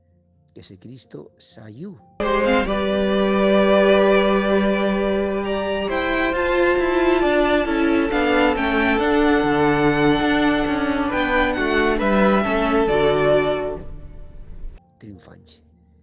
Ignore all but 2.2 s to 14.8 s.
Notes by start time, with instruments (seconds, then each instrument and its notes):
2.20 cello G#3, viola G4, violin C5
2.44 viola C4, violin F5
2.66 cello G3, viola G4, violin B4 D5
5.43 violin D5 A#5
5.88 cello E4, violin C5 G5
6.32 viola F4, cello F4, violin A5
6.78 cello E4
7.20 cello D4, violin D5
7.65 cello C#4, viola E4, violin A4
8.10 cello B3, viola D4, violin F5
8.55 cello A3, viola C#4, violin G5
8.98 cello D4, viola D4, violin F#5
9.43 cello D3
10.21 cello D4
10.67 cello C#4
11.07 cello B3, violin B4 G5
11.52 cello A3, violin F#4 F#5
11.98 cello G3, violin B4 E5
12.42 cello A3, viola C#4, violin A4
12.87 cello D3, viola F#4, violin D5